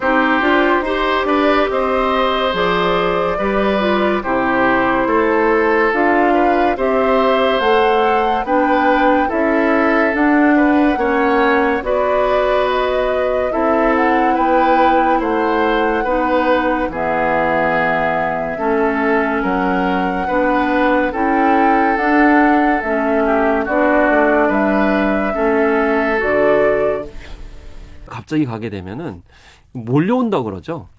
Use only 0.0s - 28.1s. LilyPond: <<
  \new Staff \with { instrumentName = "flute" } { \time 4/4 \tempo 4 = 71 c''4. d''8 dis''4 d''4~ | d''4 c''2 f''4 | e''4 fis''4 g''4 e''4 | fis''2 d''4 dis''4 |
e''8 fis''8 g''4 fis''2 | e''2. fis''4~ | fis''4 g''4 fis''4 e''4 | d''4 e''2 d''4 | }
  \new Staff \with { instrumentName = "oboe" } { \time 4/4 g'4 c''8 b'8 c''2 | b'4 g'4 a'4. b'8 | c''2 b'4 a'4~ | a'8 b'8 cis''4 b'2 |
a'4 b'4 c''4 b'4 | gis'2 a'4 ais'4 | b'4 a'2~ a'8 g'8 | fis'4 b'4 a'2 | }
  \new Staff \with { instrumentName = "clarinet" } { \time 4/4 dis'8 f'8 g'2 gis'4 | g'8 f'8 e'2 f'4 | g'4 a'4 d'4 e'4 | d'4 cis'4 fis'2 |
e'2. dis'4 | b2 cis'2 | d'4 e'4 d'4 cis'4 | d'2 cis'4 fis'4 | }
  \new Staff \with { instrumentName = "bassoon" } { \time 4/4 c'8 d'8 dis'8 d'8 c'4 f4 | g4 c4 a4 d'4 | c'4 a4 b4 cis'4 | d'4 ais4 b2 |
c'4 b4 a4 b4 | e2 a4 fis4 | b4 cis'4 d'4 a4 | b8 a8 g4 a4 d4 | }
>>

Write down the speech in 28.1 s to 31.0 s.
갑자기 가게 되면은 몰려온다 그러죠.